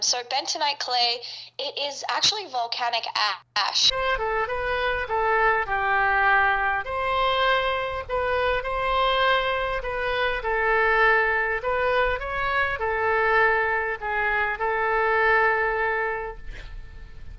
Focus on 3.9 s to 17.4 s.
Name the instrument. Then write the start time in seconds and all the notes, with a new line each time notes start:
oboe
3.90 C5
4.18 A4
4.47 B4
5.08 A4
5.66 G4
6.84 C5
8.09 B4
8.63 C5
9.82 B4
10.42 A4
11.63 B4
12.19 C#5
12.79 A4
14.00 G#4
14.58 A4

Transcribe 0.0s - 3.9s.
So bentonite clay, it is actually volcanic ash.